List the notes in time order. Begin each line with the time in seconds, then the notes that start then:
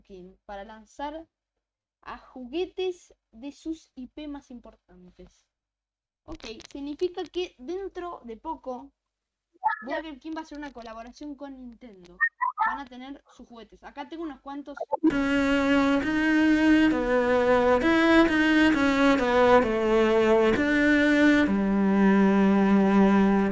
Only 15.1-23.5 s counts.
15.10 C#4
16.03 D#4
16.91 B3
17.81 E4
18.28 D#4
18.74 C#4
19.19 B3
19.62 A3
20.56 D4
21.47 G3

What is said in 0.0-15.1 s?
King para lanzar a juguetes de sus IP más importantes. Ok, significa que dentro de poco Burger King va a hacer una colaboración con Nintendo. Van a tener sus juguetes. Acá tengo unos cuantos